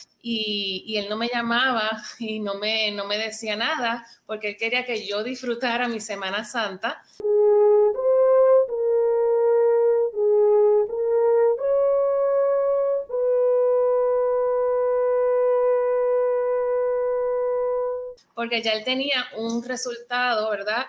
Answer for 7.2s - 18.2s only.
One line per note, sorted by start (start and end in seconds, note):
7.20 7.93 G#4
7.94 8.67 C5
8.68 10.13 A#4
10.13 10.86 G#4
10.89 11.58 A#4
11.58 13.04 C#5
13.09 18.17 B4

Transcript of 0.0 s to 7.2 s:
y, y, él no me llamaba y no me, no me decía nada porque él quería que yo disfrutara mi Semana Santa